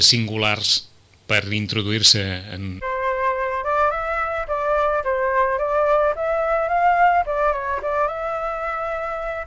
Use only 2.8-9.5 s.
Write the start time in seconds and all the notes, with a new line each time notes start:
2.81 C5
3.64 D5
3.91 E5
4.47 D5
5.03 C5
5.58 D5
6.15 E5
6.68 F5
7.26 D5
7.52 C#5
7.82 D5
8.07 E5